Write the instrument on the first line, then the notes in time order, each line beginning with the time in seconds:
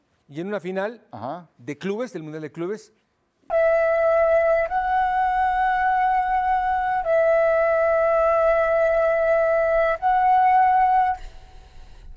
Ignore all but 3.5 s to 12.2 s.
flute
3.50 E5
4.68 F#5
7.03 E5
9.99 F#5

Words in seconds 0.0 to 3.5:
Y en una final Ajá. de clubes, del Mundial de Clubes,